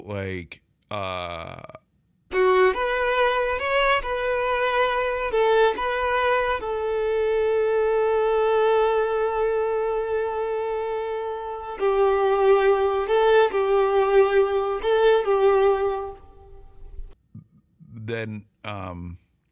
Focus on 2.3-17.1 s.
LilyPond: \new Staff \with { instrumentName = "violin" } { \time 4/4 \tempo 4 = 139 fis'4 b'2 cis''4 | b'2. a'4 | b'2 a'2~ | a'1~ |
a'1~ | a'2 g'2~ | g'4 a'4 g'2~ | g'4 a'4 g'2 | }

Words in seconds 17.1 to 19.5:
then, um,